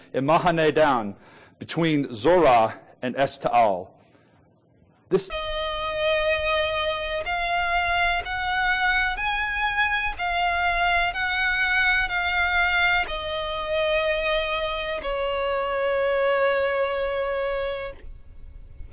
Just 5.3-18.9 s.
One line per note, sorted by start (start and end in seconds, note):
5.30 7.24 D#5
7.25 8.22 F5
8.25 9.17 F#5
9.17 10.13 G#5
10.18 11.13 F5
11.13 12.08 F#5
12.08 13.05 F5
13.07 15.01 D#5
15.02 17.92 C#5